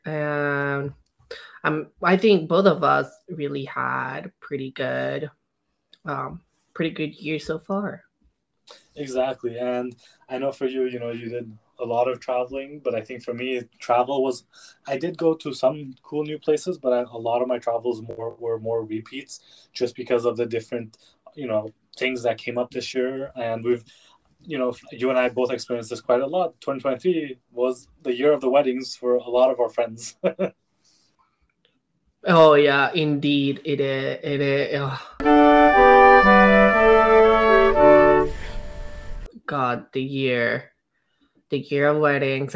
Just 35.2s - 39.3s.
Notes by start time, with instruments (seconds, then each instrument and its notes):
35.20 bassoon D4, clarinet A4, oboe D5, flute F#5
35.71 bassoon B3, clarinet G4, flute G5
36.21 bassoon G3, clarinet B4, flute F#5
36.45 flute E5
36.72 bassoon A3, clarinet A4
37.23 oboe C#5
37.48 clarinet G4
37.71 bassoon D3, clarinet F#4, oboe A4, flute D5